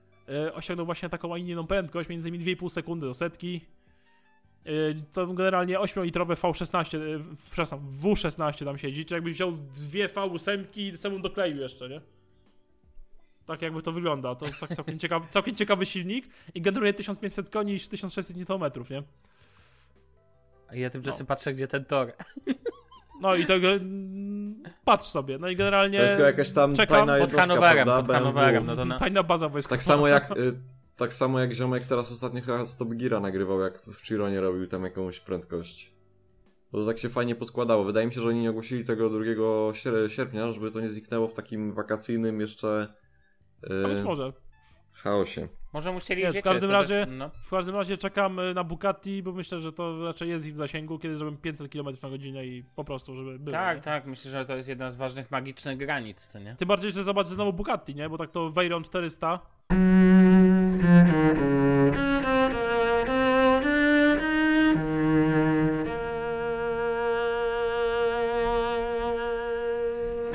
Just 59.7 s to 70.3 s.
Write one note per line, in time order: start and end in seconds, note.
59.70 60.80 F#3
60.82 61.08 F3
61.08 61.36 D#3
61.38 61.94 C#3
61.95 62.23 C#4
62.23 62.51 C4
62.51 63.06 A#3
63.06 63.62 C4
63.62 64.18 D4
64.19 64.74 D#4
64.74 65.85 D#3
65.85 70.33 A#3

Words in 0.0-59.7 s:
y, osiągnął właśnie taką, a inną prędkość, między innymi 2,5 sekundy do setki. To generalnie 8-litrowe V16, y, przepraszam, W16 tam siedzi, czy jakbyś wziął dwie V8 i samą dokleił jeszcze, nie? Tak jakby to wygląda. To tak całkiem, ciekawy, całkiem ciekawy silnik i generuje 1500 koni i 1600 Nm, nie? A ja tymczasem No. patrzę, gdzie ten tor. No i tego. mm, Patrz sobie. No i generalnie. To jest to jakaś tam czekam tajna Pod jednostka, Hanowerem, prawda? pod Hanowerem, BMW. no to na... Tajna baza wojskowa. Tak samo jak... Y, tak samo jak ziomek teraz ostatnio chyba Stop Gira nagrywał, jak w Chironie robił tam jakąś prędkość. Bo to tak się fajnie poskładało. Wydaje mi się, że oni nie ogłosili tego 2 sier- sierpnia, żeby to nie zniknęło w takim wakacyjnym jeszcze... A być może. chaosie. Może musieli, Wiesz, w każdym razie- też- no. W każdym razie czekam y, na Bugatti, bo myślę, że to raczej jest ich w zasięgu, kiedy zrobię 500 km na godzinę i po prostu, żeby było. Tak, nie? tak, myślę, że to jest jedna z ważnych magicznych granic, nie? Tym bardziej, że zobacz, że znowu Bugatti, nie? Bo tak to Veyron 400